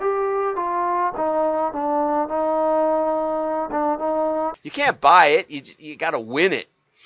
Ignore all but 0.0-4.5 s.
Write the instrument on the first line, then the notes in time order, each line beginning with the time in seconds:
trombone
0.00 G4
0.56 F4
1.17 D#4
1.72 D4
2.28 D#4
3.70 D4
3.98 D#4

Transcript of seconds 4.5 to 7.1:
You can't buy it. You, you got to win it